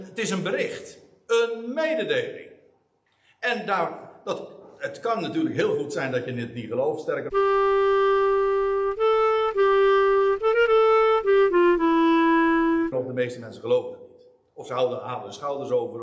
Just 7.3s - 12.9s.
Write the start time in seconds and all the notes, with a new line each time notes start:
7.32 G4
8.97 A4
9.54 G4
10.40 A4
10.54 A#4
10.67 A4
11.23 G4
11.50 F4
11.77 E4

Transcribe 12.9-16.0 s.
nog, de meeste mensen geloven het niet. Of ze houden, halen de schouders over